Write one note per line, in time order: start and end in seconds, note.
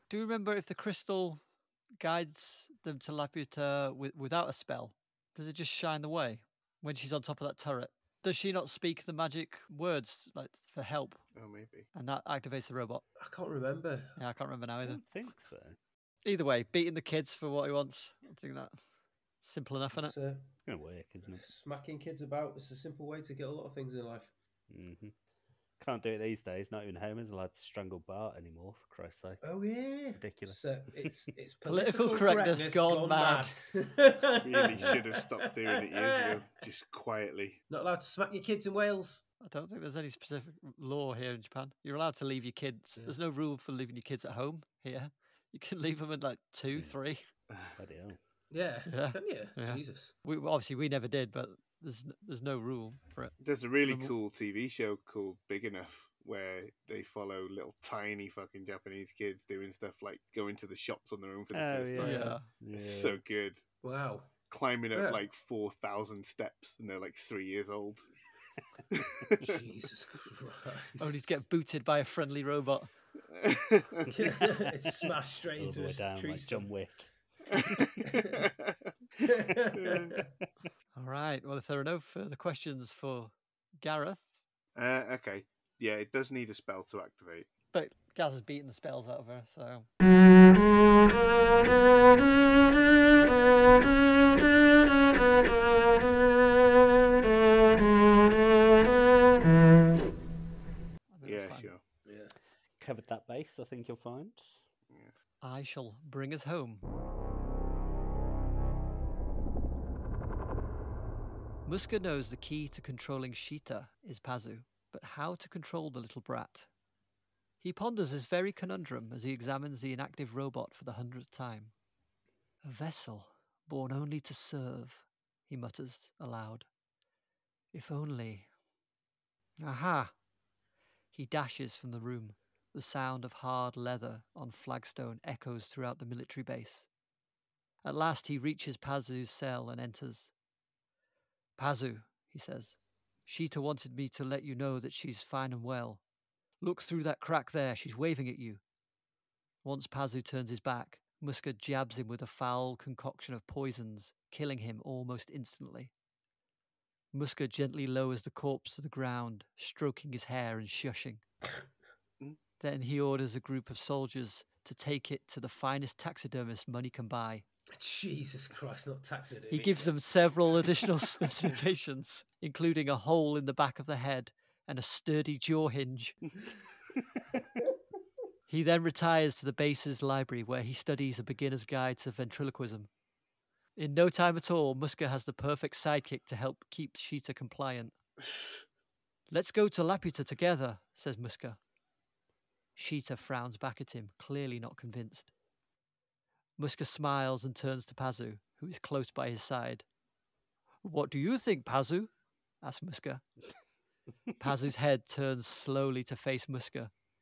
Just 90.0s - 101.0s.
90.00 90.55 F#3
90.55 91.10 G#3
91.10 91.65 A#3
91.66 92.18 B3
92.18 92.73 C#4
92.73 93.27 D4
93.27 93.82 B3
93.83 94.37 C#4
94.40 94.87 D4
94.87 95.15 C#4
95.17 95.44 B3
95.47 96.01 A#3
96.01 97.23 B3
97.23 97.78 A3
97.78 98.31 G#3
98.31 98.85 A3
98.85 99.40 B3
99.43 99.97 E3